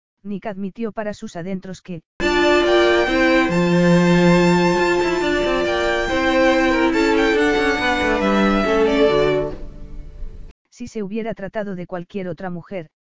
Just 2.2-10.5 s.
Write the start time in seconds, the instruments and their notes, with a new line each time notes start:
2.20 cello D4, viola F4, violin D5 A5
2.64 cello A#3, violin G5
3.06 cello C4, viola E4, violin C5
3.48 cello F3, viola F4, violin A5
4.78 cello F4
5.03 cello E4
5.21 cello D4, violin D5
5.45 cello C4
5.64 cello A#3, violin G5
6.08 cello C4, viola E4, violin C5
6.70 violin A#4
6.92 cello C#4, violin A4 A5
7.16 violin G5
7.33 cello D4, viola D4, violin F#5
7.57 cello C#4
7.78 cello B3, violin B4
8.02 cello A3
8.20 cello G3, violin E5
8.63 cello A3, viola C#4, violin A4
8.85 violin D5
9.07 cello D3, viola F#4